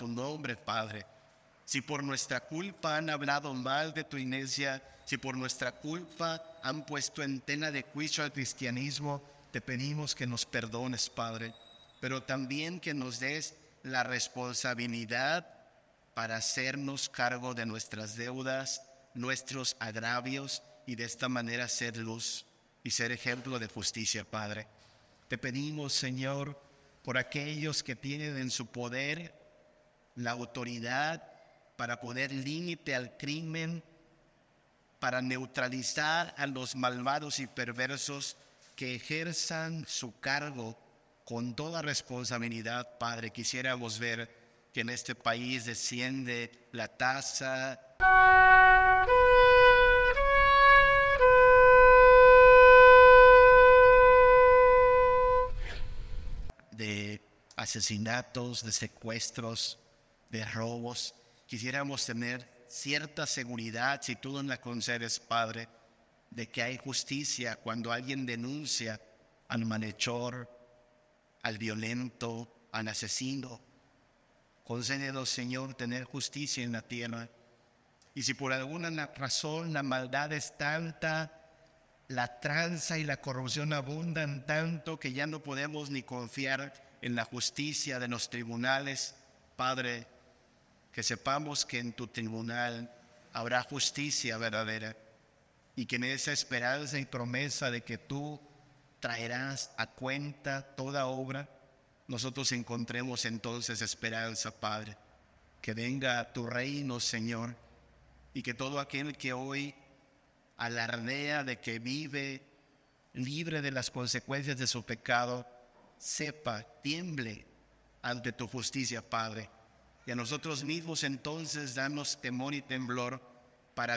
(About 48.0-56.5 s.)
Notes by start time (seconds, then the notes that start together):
48.00 F#4
49.07 B4
50.15 C#5
51.19 B4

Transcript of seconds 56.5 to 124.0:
de asesinatos, de secuestros, de robos. Quisiéramos tener cierta seguridad, si tú nos la concedes, Padre, de que hay justicia cuando alguien denuncia al malhechor, al violento, al asesino. Concédenos, Señor, tener justicia en la tierra. Y si por alguna razón la maldad es tanta, la tranza y la corrupción abundan tanto que ya no podemos ni confiar en la justicia de los tribunales, Padre, que sepamos que en tu tribunal habrá justicia verdadera y que en esa esperanza y promesa de que tú traerás a cuenta toda obra, nosotros encontremos entonces esperanza, Padre. Que venga tu reino, Señor, y que todo aquel que hoy alardea de que vive libre de las consecuencias de su pecado, sepa, tiemble ante tu justicia, Padre. Y a nosotros mismos entonces danos temor y temblor para